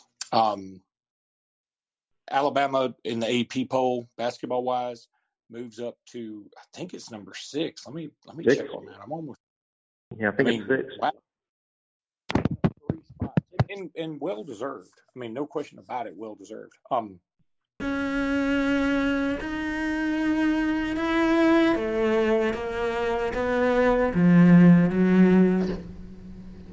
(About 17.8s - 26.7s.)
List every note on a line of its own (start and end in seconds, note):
17.80 19.38 C#4
19.40 20.96 D#4
20.96 21.75 E4
21.75 22.53 A3
22.53 23.32 A#3
23.33 24.12 B3
24.14 24.89 F3
24.89 25.68 F#3